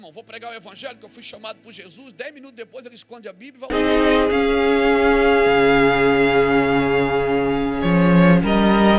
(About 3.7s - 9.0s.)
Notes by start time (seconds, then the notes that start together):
3.70 C4 D#4 G#4 D#5
4.29 C#4 F5
5.46 C#3
7.81 F3 C#5
8.42 G3 A#4 D#5